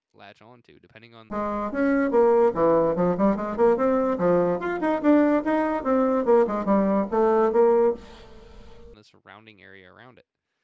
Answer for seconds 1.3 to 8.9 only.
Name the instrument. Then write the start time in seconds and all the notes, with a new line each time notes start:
bassoon
1.30 G#3
1.71 C#4
2.10 A#3
2.54 E3
2.95 F3
3.17 G3
3.36 G#3
3.56 A#3
3.76 C4
4.18 F3
4.59 F4
4.80 D#4
5.01 D4
5.44 D#4
5.83 C4
6.25 A#3
6.47 G#3
6.65 G3
7.10 A3
7.52 A#3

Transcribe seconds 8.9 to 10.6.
the surrounding area around it.